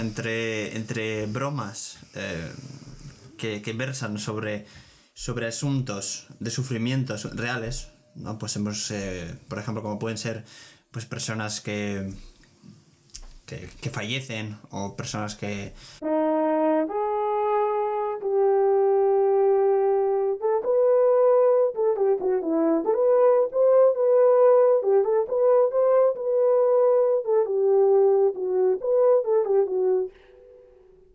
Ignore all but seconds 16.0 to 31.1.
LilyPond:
\new Staff \with { instrumentName = "horn" } { \time 4/4 \tempo 4 = 136 dis'2 gis'2~ | gis'4 g'2.~ | g'2 a'8 b'4.~ | b'4 a'8 g'8 fis'8 e'4 a'16 b'16~ |
b'4 c''4 b'2 | g'8 a'8 b'4 c''4 b'4~ | b'4. a'8 g'2 | fis'4 b'4 a'8 g'8 fis'4 | }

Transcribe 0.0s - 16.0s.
Entre, entre bromas eh, que, que, versan sobre, sobre asuntos de sufrimientos reales, ¿no? Pues hemos, eh, por ejemplo, como pueden ser pues personas que, que, que fallecen o personas que